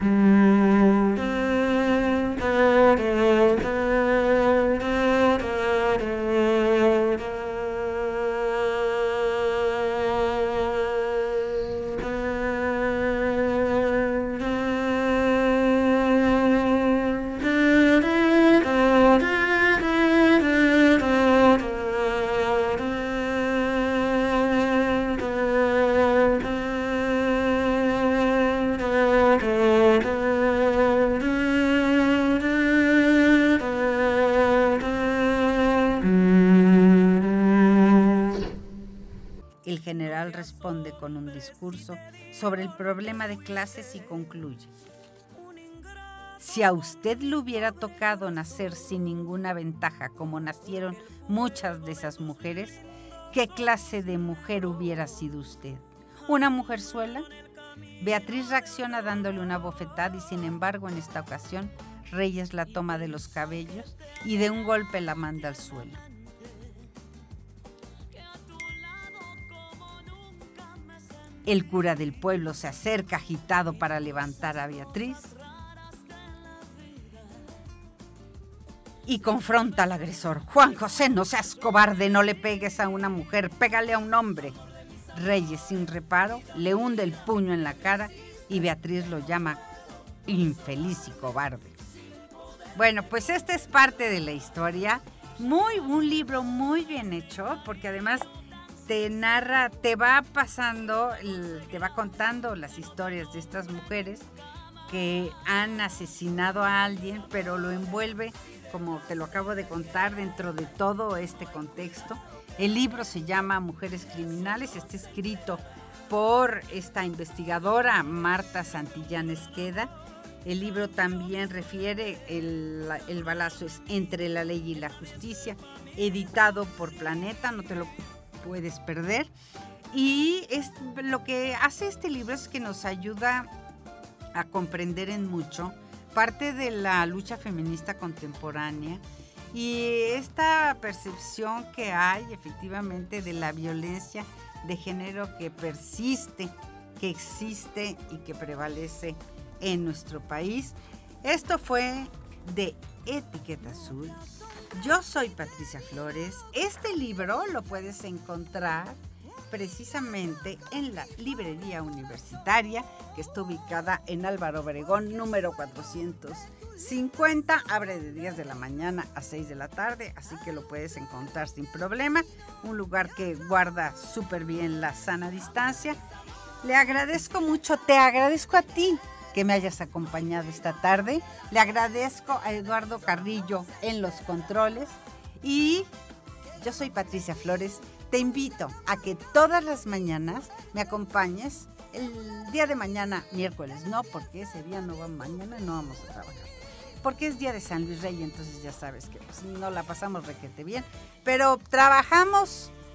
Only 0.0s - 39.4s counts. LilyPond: \new Staff \with { instrumentName = "cello" } { \time 4/4 \tempo 4 = 50 g4 c'4 b8 a8 b4 | c'8 ais8 a4 ais2~ | ais2 b2 | c'2~ c'8 d'8 e'8 c'8 |
f'8 e'8 d'8 c'8 ais4 c'4~ | c'4 b4 c'2 | b8 a8 b4 cis'4 d'4 | b4 c'4 fis4 g4 | }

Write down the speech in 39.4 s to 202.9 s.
El general responde con un discurso sobre el problema de clases y concluye. Si a usted le hubiera tocado nacer sin ninguna ventaja como nacieron muchas de esas mujeres, ¿qué clase de mujer hubiera sido usted? ¿Una mujerzuela? Beatriz reacciona dándole una bofetada y sin embargo en esta ocasión Reyes la toma de los cabellos y de un golpe la manda al suelo. El cura del pueblo se acerca agitado para levantar a Beatriz y confronta al agresor. Juan José, no seas cobarde, no le pegues a una mujer, pégale a un hombre. Reyes, sin reparo, le hunde el puño en la cara y Beatriz lo llama infeliz y cobarde. Bueno, pues esta es parte de la historia. Muy, un libro muy bien hecho, porque además te narra, te va pasando, te va contando las historias de estas mujeres que han asesinado a alguien, pero lo envuelve, como te lo acabo de contar, dentro de todo este contexto. El libro se llama Mujeres Criminales, está escrito por esta investigadora Marta Santillán Esqueda. El libro también refiere, el, el balazo es Entre la Ley y la Justicia, editado por Planeta, no te lo puedes perder. Y es, lo que hace este libro es que nos ayuda a comprender en mucho parte de la lucha feminista contemporánea Y esta percepción que hay efectivamente de la violencia de género que persiste, que existe y que prevalece en nuestro país. Esto fue de Etiqueta Azul. Yo soy Patricia Flores. Este libro lo puedes encontrar precisamente en la librería universitaria que está ubicada en Álvaro Obregón número 450. Abre de 10 de la mañana a 6 de la tarde, así que lo puedes encontrar sin problema. Un lugar que guarda súper bien la sana distancia. Le agradezco mucho, te agradezco a ti que me hayas acompañado esta tarde. Le agradezco a Eduardo Carrillo en los controles y yo soy Patricia Flores. Te invito a que todas las mañanas me acompañes. El día de mañana, miércoles, no, porque ese día no va mañana, no vamos a trabajar. Porque es día de San Luis Rey, entonces ya sabes que pues, no la pasamos requete bien. Pero trabajamos